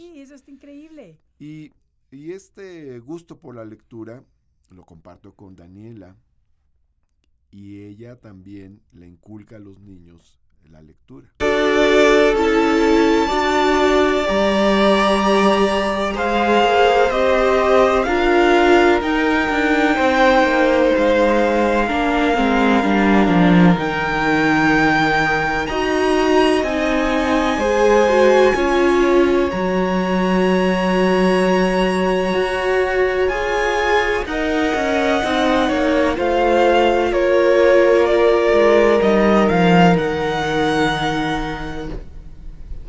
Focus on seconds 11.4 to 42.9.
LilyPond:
<<
  \new Staff \with { instrumentName = "violin" } { \time 4/4 \tempo 4 = 63 d''4 a''2 ais''4~ | ais''4 f''4 dis''4 f''4 | g''2 f''2~ | f''4 g''2 ais''4 |
gis''2. ais''4~ | ais''2. gis''4 | fis''2 f''4 cis''4 | d''4 dis''8 f''8 fis''2 | }
  \new Staff \with { instrumentName = "violin" } { \time 4/4 a'2 d''2~ | d''4 c''2 ais'4~ | ais'4 c''2 ais'4~ | ais'2. dis''4~ |
dis''4 c''4 cis''2~ | cis''1 | dis''4. cis''8 c''4 ais'4~ | ais'1 | }
  \new Staff \with { instrumentName = "viola" } { \time 4/4 fis'4 e'4 fis'4 g'4~ | g'4 gis'4 g'4 f'4 | dis'2. d'8 c'8 | d'4 dis'2 fis'4 |
dis'4 gis'8 fis'8 f'4 fis'4~ | fis'2. gis'4 | ais'4 dis'4 f'2~ | f'4 dis'2. | }
  \new Staff \with { instrumentName = "cello" } { \time 4/4 d'4 cis'4 d'4 g4~ | g4 gis8 ais8 c'4 d'4 | dis'8 d'8 c'8 ais8 gis4 ais8 gis8 | g8 f8 dis2 dis'4 |
c'4 gis4 cis'4 fis4~ | fis2 fis'4 f'4 | dis'8 cis'8 c'8 ais8 a4 ais4~ | ais8 gis8 g8 f8 dis2 | }
>>